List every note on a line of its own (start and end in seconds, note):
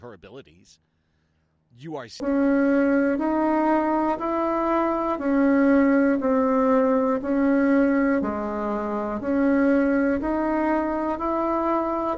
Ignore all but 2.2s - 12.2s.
2.20 3.18 C#4
3.18 4.18 D#4
4.18 5.18 E4
5.19 6.19 C#4
6.20 7.20 C4
7.21 8.21 C#4
8.21 9.20 G#3
9.20 10.20 C#4
10.20 11.19 D#4
11.19 12.17 E4